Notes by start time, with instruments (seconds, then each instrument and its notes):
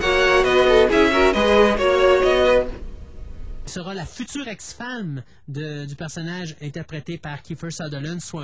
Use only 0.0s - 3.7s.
0.00 cello A#3, viola F#4, violin C#5 F#5
0.43 cello B3, violin B4 D#5
0.68 violin A4
0.88 cello C#4, viola E4, violin G#4 E5
1.12 viola F#4, violin A#4
1.32 cello G#3, viola G#4, violin B4 D#5
1.77 cello A#3, viola F#4, violin C#5
2.21 cello B3, violin D#5
2.44 violin B4